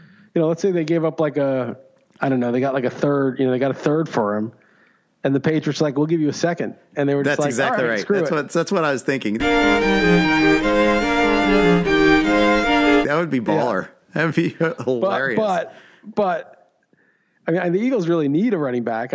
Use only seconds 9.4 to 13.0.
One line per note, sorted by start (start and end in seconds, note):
9.40 9.61 A#3
9.40 9.79 D4
9.40 10.00 A#4
9.40 9.80 F5
9.61 9.81 G#3
9.79 10.03 G3
9.79 11.00 D#4
9.79 10.61 G5
10.00 10.23 F3
10.00 10.21 G#4
10.23 10.62 D#3
10.23 10.41 A#4
10.41 10.61 G4
10.61 11.02 G#3
10.61 11.01 C5
10.61 11.84 F5
11.00 11.22 A#3
11.00 11.81 D4
11.00 11.41 A#4
11.22 11.42 G#3
11.44 11.63 G3
11.44 11.84 G#4
11.63 11.83 F3
11.84 12.24 D#3
11.84 12.65 D#4
11.84 12.24 G4
11.84 12.24 G5
12.24 12.63 G#3
12.24 12.63 C5
12.24 13.04 F5
12.63 13.04 A#3
12.63 13.04 D4
12.63 12.83 A#4
12.84 13.04 G#4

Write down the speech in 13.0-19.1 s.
That would be baller. Yeah. That'd be hilarious. But, but but I mean, the Eagles really need a running back.